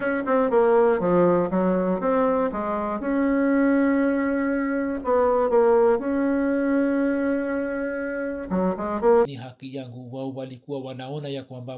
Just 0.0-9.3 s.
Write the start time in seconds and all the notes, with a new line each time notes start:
0.00 C#4
0.25 C4
0.50 A#3
0.99 F3
1.50 F#3
2.00 C4
2.51 G#3
3.00 C#4
5.03 B3
5.49 A#3
5.98 C#4
8.50 F#3
8.76 G#3
9.00 A#3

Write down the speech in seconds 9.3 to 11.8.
ni haki yangu. Wao walikuwa wanaona ya kwamba